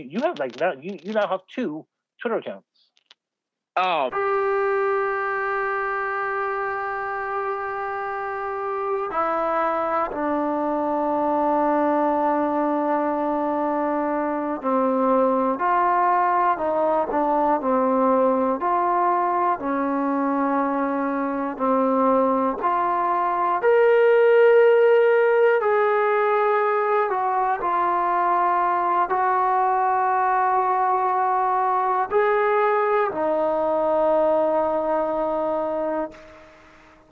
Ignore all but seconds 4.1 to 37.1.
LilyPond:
\new Staff \with { instrumentName = "trombone" } { \time 4/4 \tempo 4 = 60 g'1~ | g'4 e'4 d'2~ | d'2~ d'8 c'4 f'8~ | f'8 dis'8 d'8 c'4 f'4 cis'8~ |
cis'4. c'4 f'4 ais'8~ | ais'4. gis'4. fis'8 f'8~ | f'4 fis'2. | gis'4 dis'2. | }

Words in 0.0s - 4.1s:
you, you have like now you you now have two Twitter accounts. Oh